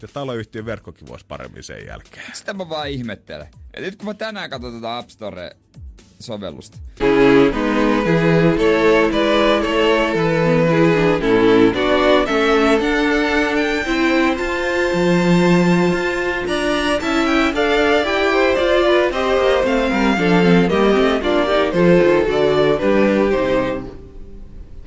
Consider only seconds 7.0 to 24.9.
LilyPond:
<<
  \new Staff \with { instrumentName = "violin" } { \time 4/4 \tempo 4 = 114 gis'4 b'2 cis''4 | d''4 cis''4 b'2 | a'4 d''4 e''4 fis''4~ | fis''8 g''4. a''2~ |
a''2 ais''4 a''8 g''8 | f''4 g''4 d''4 dis''4 | f''2 dis''4 d''4 | c''4 d''4 b'4 c''4 | }
  \new Staff \with { instrumentName = "violin" } { \time 4/4 e'4 dis'4 gis'4 a'4 | b'4 a'2 gis'4 | e'4 fis'4 a'2~ | a'4 c''2.~ |
c''2 d''4 e''4 | d''4. c''4 b'8 c''4~ | c''8 ais'8 a'4 g'4 f'8 g'8 | a'2 g'2 | }
  \new Staff \with { instrumentName = "viola" } { \time 4/4 cis'4 b4 e'2~ | e'2~ e'8 b8 e'8 d'8 | cis'4 d'4 cis'4 d'4~ | d'4 e'4 f'2~ |
f'2. e'4 | a'4 g'4 f'4 g'4 | c'4 d'8 c'8 ais8 c'8 d'8 dis'8 | f'4 fis'4 d'4 dis'4 | }
  \new Staff \with { instrumentName = "cello" } { \time 4/4 cis4 gis4 e4 a4 | gis4 a4 e2 | a,4 b4 a4 d'4~ | d'4 c'4 f'4 f4~ |
f4 f'4 d'4 cis'4 | d'4 e'4 f'4 c'8 ais8 | a8 g8 f4 g8 a8 ais4 | f8 dis8 d4 g4 c4 | }
>>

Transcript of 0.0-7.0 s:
ja taloyhtiön verkkokin voisi paremmin sen jälkeen. Sitä mä vaan ihmettelen. Et nyt kun mä tänään katson tätä App Store-sovellusta,